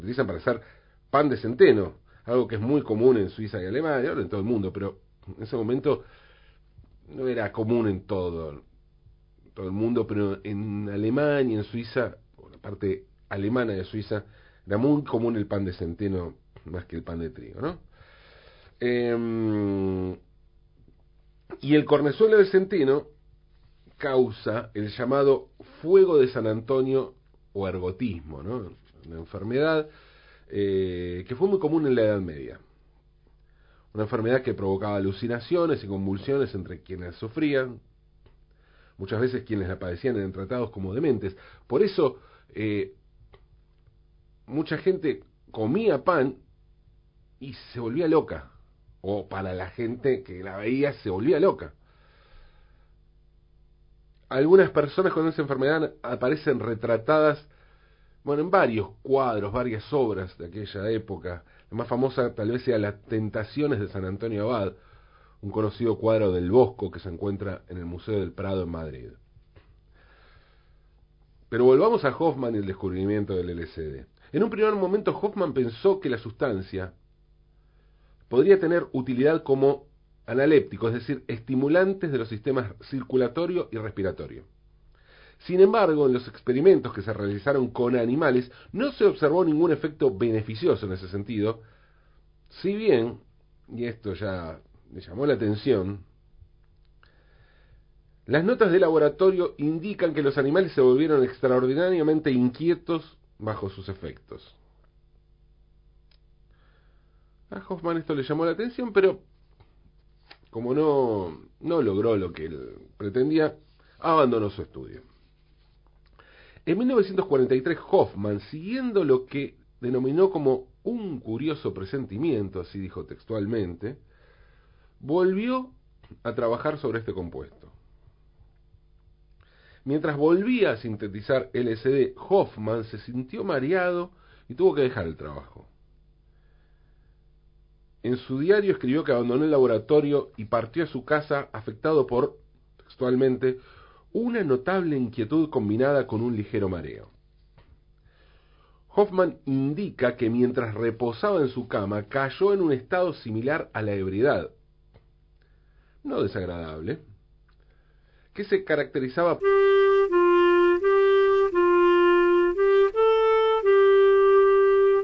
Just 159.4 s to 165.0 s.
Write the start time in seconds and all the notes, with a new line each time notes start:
159.40 G4
160.09 F4
160.80 G4
161.51 F4
162.54 G4
162.93 A4
163.62 G4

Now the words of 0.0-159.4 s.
utilizan para hacer pan de centeno, algo que es muy común en Suiza y Alemania, en todo el mundo, pero en ese momento no era común en todo todo el mundo, pero en Alemania, en Suiza, o la parte alemana de Suiza, era muy común el pan de centeno más que el pan de trigo, ¿no? Em, y el cornezuelo de centeno causa el llamado fuego de San Antonio o ergotismo, ¿no? una enfermedad eh, que fue muy común en la Edad Media. Una enfermedad que provocaba alucinaciones y convulsiones entre quienes sufrían, muchas veces quienes la padecían eran tratados como dementes. Por eso, eh, mucha gente comía pan y se volvía loca, o para la gente que la veía se volvía loca. Algunas personas con esa enfermedad aparecen retratadas bueno, en varios cuadros, varias obras de aquella época. La más famosa tal vez sea Las Tentaciones de San Antonio Abad, un conocido cuadro del Bosco que se encuentra en el Museo del Prado en Madrid. Pero volvamos a Hoffman y el descubrimiento del LSD. En un primer momento Hoffman pensó que la sustancia podría tener utilidad como analéptico, es decir, estimulantes de los sistemas circulatorio y respiratorio. Sin embargo, en los experimentos que se realizaron con animales no se observó ningún efecto beneficioso en ese sentido, si bien, y esto ya me llamó la atención, las notas de laboratorio indican que los animales se volvieron extraordinariamente inquietos bajo sus efectos. A Hoffman esto le llamó la atención, pero como no, no logró lo que él pretendía, abandonó su estudio. En 1943 Hoffman, siguiendo lo que denominó como un curioso presentimiento, así dijo textualmente, volvió a trabajar sobre este compuesto. Mientras volvía a sintetizar LSD, Hoffman se sintió mareado y tuvo que dejar el trabajo. En su diario escribió que abandonó el laboratorio y partió a su casa afectado por, textualmente, una notable inquietud combinada con un ligero mareo. Hoffman indica que mientras reposaba en su cama cayó en un estado similar a la ebriedad, no desagradable, que se caracterizaba